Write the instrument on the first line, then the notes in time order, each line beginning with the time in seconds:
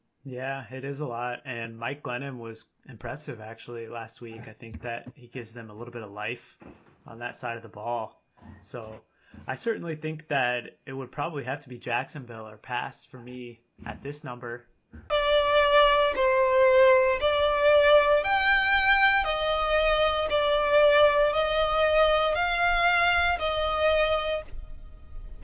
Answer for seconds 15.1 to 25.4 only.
violin
15.10 D5
16.15 C5
17.20 D5
18.23 G5
19.24 D#5
20.29 D5
21.33 D#5
22.35 F5
23.39 D#5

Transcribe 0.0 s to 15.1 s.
Yeah, it is a lot. And Mike Glennon was impressive actually last week. I think that he gives them a little bit of life on that side of the ball. So I certainly think that it would probably have to be Jacksonville or pass for me at this number,